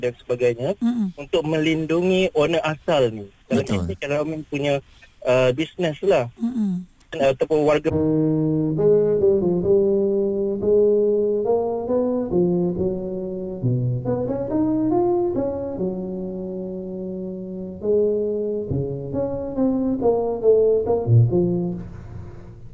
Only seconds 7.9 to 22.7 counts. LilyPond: \new Staff \with { instrumentName = "tuba" } { \time 4/4 \tempo 4 = 139 dis2 gis4 g8 f8 | g2~ g16 gis4.~ gis16~ | gis16 ais4 b4 f4 fis8.~ | fis4~ fis16 b,4 b8 cis'8 dis'8.~ |
dis'16 f'4 cis'4 fis4.~ fis16~ | fis2. gis4~ | gis4 cis4 cis'4 c'4 | ais4 a4 ais8 ais,8 f4 | }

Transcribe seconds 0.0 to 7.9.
dan sebagainya Mm-mm. untuk melindungi owner asal ni. Dalam Betul. ini kalau Amin punya uh, bisnes lah Mm-mm. Uh, ataupun warga